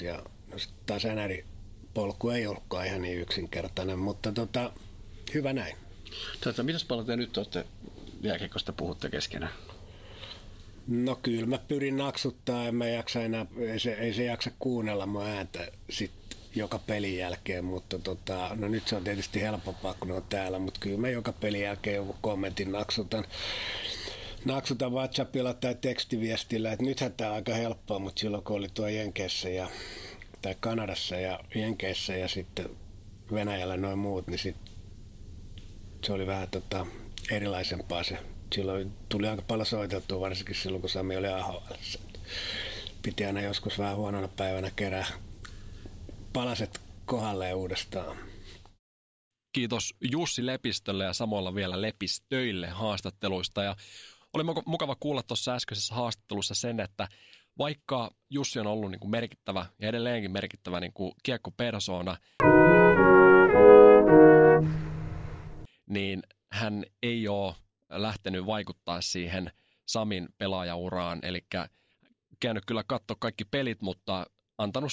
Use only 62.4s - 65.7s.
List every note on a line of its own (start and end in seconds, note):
62.40 62.63 D#3
62.40 62.94 D#4
62.40 62.68 F#4
62.40 62.96 B4
62.63 62.91 F3
62.63 62.95 G#4
62.94 63.52 F#3
62.94 63.49 C#4
62.94 63.54 F#4
62.94 63.48 A#4
63.48 64.07 G#3
63.48 64.06 B3
63.48 64.04 G#4
63.54 64.65 D#4
64.06 64.62 D#3
64.06 64.62 A#3
64.06 64.62 F#4